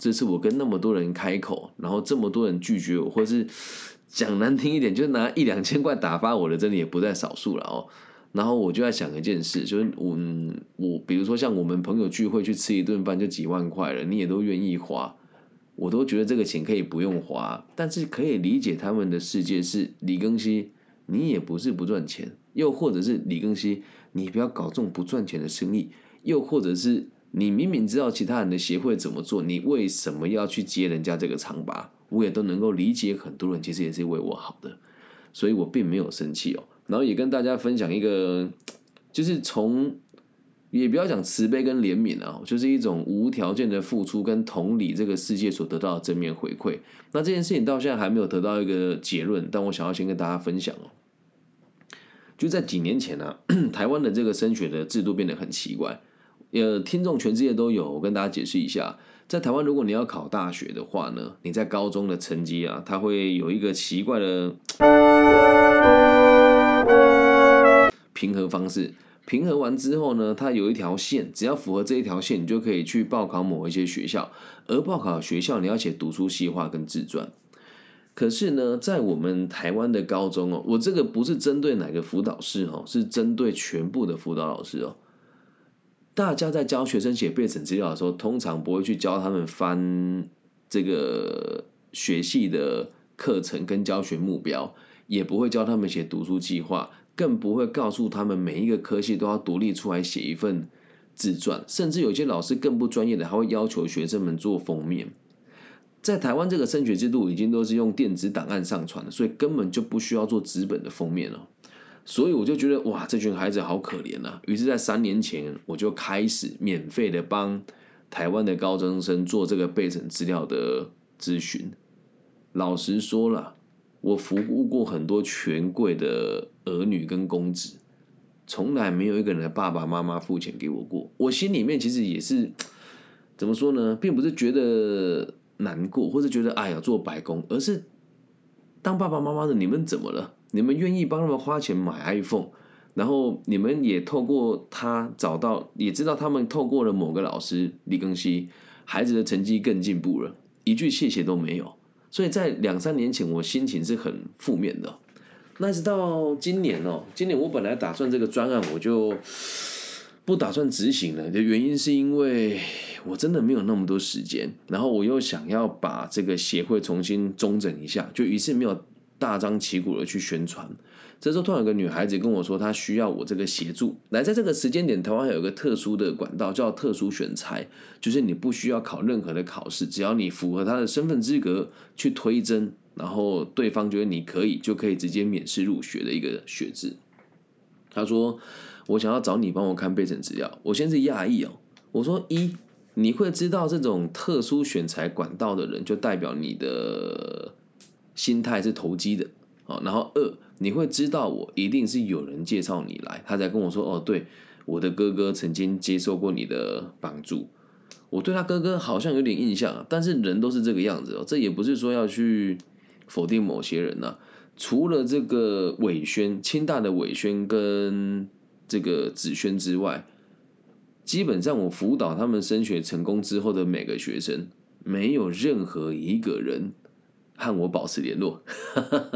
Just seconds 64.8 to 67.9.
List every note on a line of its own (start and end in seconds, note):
64.80 65.31 D4
64.80 66.85 D4
64.80 65.82 A4
64.80 65.81 F#5
65.32 65.84 C#4
65.81 66.83 B3
65.81 66.86 B4
65.81 66.85 G5
66.83 67.87 A#3
66.83 67.90 C#4
66.83 67.89 C#5
66.83 67.64 F#5
67.64 67.89 E5